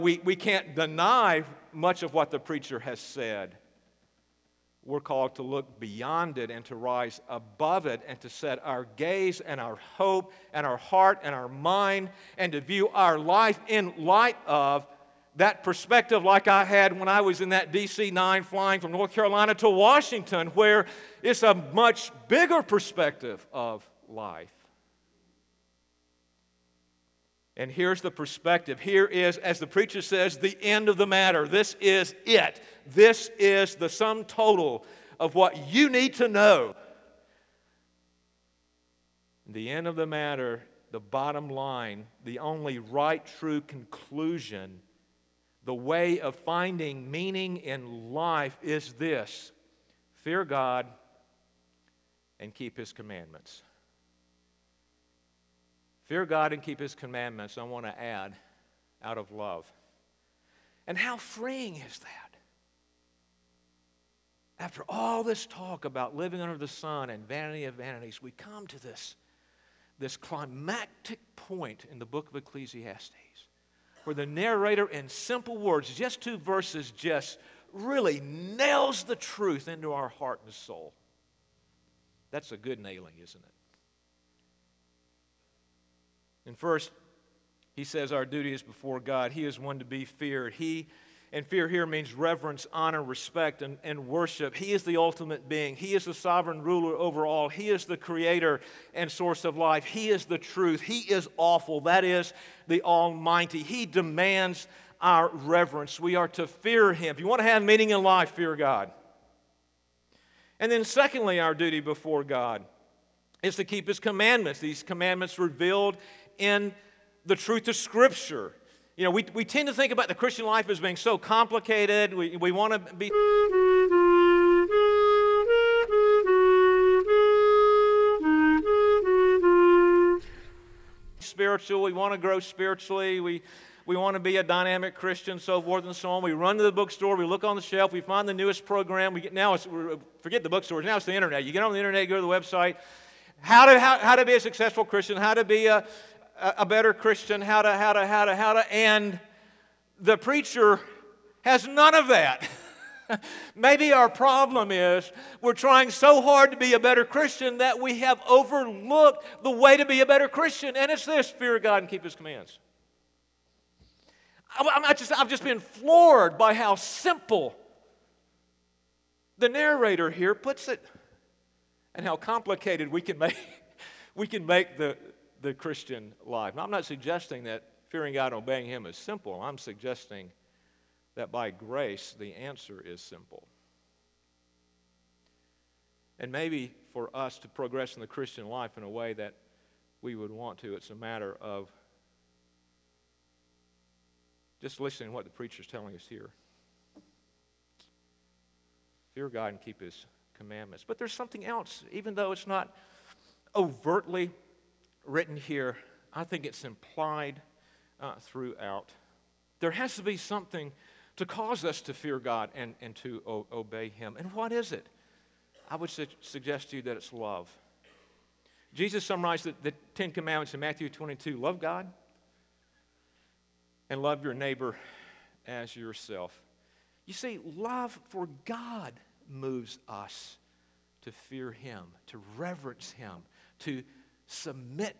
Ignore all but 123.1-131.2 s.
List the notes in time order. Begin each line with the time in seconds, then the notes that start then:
123.10 G#4
123.48 F#4
123.88 F4
124.68 G#4
125.45 A#4
125.88 G#4
126.23 F#4
127.04 G#4
128.20 D#4
128.62 G#4
129.02 F#4
129.39 F4